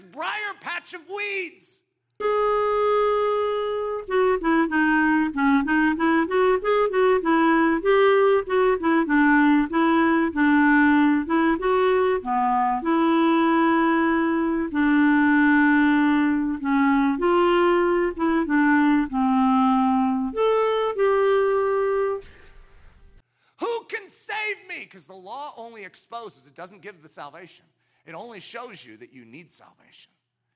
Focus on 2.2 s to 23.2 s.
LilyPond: \new Staff \with { instrumentName = "clarinet" } { \time 4/4 \tempo 4 = 96 gis'2. fis'8 e'8 | dis'4 cis'8 dis'8 e'8 fis'8 gis'8 fis'8 | e'4 g'4 fis'8 e'8 d'4 | e'4 d'4. e'8 fis'4 |
b4 e'2. | d'2. cis'4 | f'4. e'8 d'4 c'4~ | c'4 a'4 g'2 | }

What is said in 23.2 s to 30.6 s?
Who can save me? Because the law only exposes, it doesn't give the salvation. It only shows you that you need salvation.